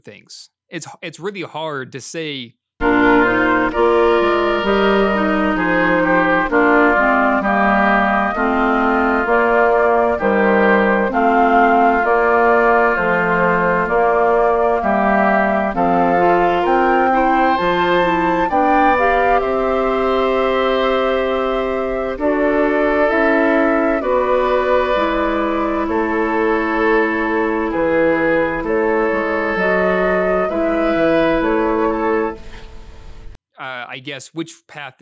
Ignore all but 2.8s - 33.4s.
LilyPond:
<<
  \new Staff \with { instrumentName = "flute" } { \time 4/4 \tempo 4 = 65 ais'8 c''8 d''4 dis''4 c''4 | d''4 dis''2 d''4 | c''4 f''4 d''4 c''4 | d''4 e''4 f''4 g''4 |
a''4 g''8 f''8 e''2~ | e''4 d''4 e''4 d''4~ | d''4 cis''2 b'4 | cis''4 dis''4 e''4 cis''4 | }
  \new Staff \with { instrumentName = "oboe" } { \time 4/4 f'4 ais'2 gis'8 g'8 | f'4 g'4 f'2 | g'4 f'2.~ | f'4 g'4 a'4 ais'8 c''8~ |
c''4 d''4 c''2~ | c''4 a'2 b'4~ | b'4 a'2 gis'4 | a'2 b'4. a'8 | }
  \new Staff \with { instrumentName = "clarinet" } { \time 4/4 d'8 dis'8 f'4 g'8 dis'4. | d'8 c'8 ais4 c'4 ais4 | g4 c'4 ais4 f4 | ais2 c'8 f'4 e'8 |
f'8 e'8 d'8 g'2~ g'8~ | g'4 fis'4 e'4 fis'4 | e'1~ | e'4 fis'4 e'2 | }
  \new Staff \with { instrumentName = "bassoon" } { \time 4/4 ais,4 ais8 gis8 g4 f4 | ais8 gis8 g4 a4 ais4 | dis4 a4 ais4 a4 | ais4 g4 f4 c'4 |
f4 b4 c'2~ | c'4 d'4 cis'4 b4 | gis4 a2 e4 | a8 gis8 fis4 gis8 e8 a4 | }
>>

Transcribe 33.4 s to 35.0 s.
uh, I guess, which path